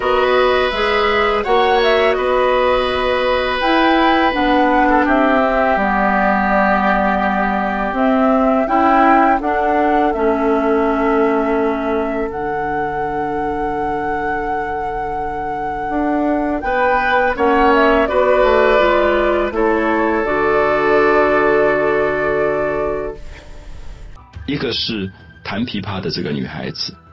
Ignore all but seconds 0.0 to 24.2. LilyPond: <<
  \new Staff \with { instrumentName = "flute" } { \time 4/4 \tempo 4 = 83 dis''4 e''4 fis''8 e''8 dis''4~ | dis''4 g''4 fis''4 e''4 | d''2. e''4 | g''4 fis''4 e''2~ |
e''4 fis''2.~ | fis''2. g''4 | fis''8 e''8 d''2 cis''4 | d''1 | }
  \new Staff \with { instrumentName = "oboe" } { \time 4/4 b'2 cis''4 b'4~ | b'2~ b'8. a'16 g'4~ | g'1 | e'4 a'2.~ |
a'1~ | a'2. b'4 | cis''4 b'2 a'4~ | a'1 | }
  \new Staff \with { instrumentName = "clarinet" } { \time 4/4 fis'4 gis'4 fis'2~ | fis'4 e'4 d'4. c'8 | b2. c'4 | e'4 d'4 cis'2~ |
cis'4 d'2.~ | d'1 | cis'4 fis'4 f'4 e'4 | fis'1 | }
  \new Staff \with { instrumentName = "bassoon" } { \time 4/4 b4 gis4 ais4 b4~ | b4 e'4 b4 c'4 | g2. c'4 | cis'4 d'4 a2~ |
a4 d2.~ | d2 d'4 b4 | ais4 b8 a8 gis4 a4 | d1 | }
>>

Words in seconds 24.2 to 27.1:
一个是弹琵琶的这个女孩子，